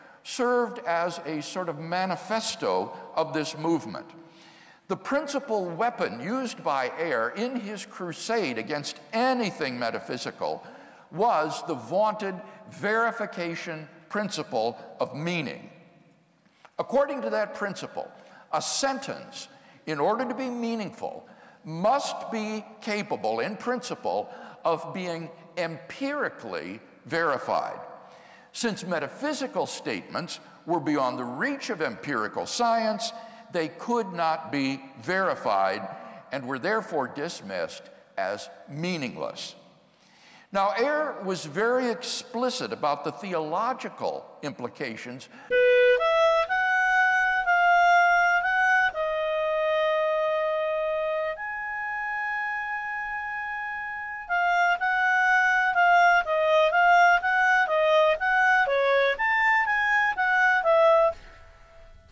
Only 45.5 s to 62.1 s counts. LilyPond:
\new Staff \with { instrumentName = "clarinet" } { \time 4/4 \tempo 4 = 123 b'4 e''4 fis''2 | f''2 fis''4 dis''4~ | dis''1 | gis''1~ |
gis''2 f''4 fis''4~ | fis''4 f''4 dis''4 f''4 | fis''4 dis''4 fis''4 cis''4 | a''4 gis''4 fis''4 e''4 | }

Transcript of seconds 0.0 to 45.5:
served as a sort of manifesto of this movement. The principal weapon used by Ayer in his crusade against anything metaphysical was the vaunted verification principle of meaning. According to that principle, a sentence, in order to be meaningful, must be capable, in principle, of being empirically verified. Since metaphysical statements were beyond the reach of empirical science, they could not be verified and were therefore dismissed as meaningless. Now, Ayer was very explicit about the theological implications